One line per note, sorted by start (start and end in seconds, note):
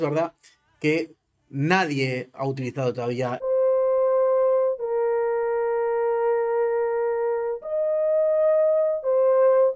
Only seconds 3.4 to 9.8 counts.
3.40 4.79 C5
4.79 7.61 A#4
7.61 9.02 D#5
9.03 9.73 C5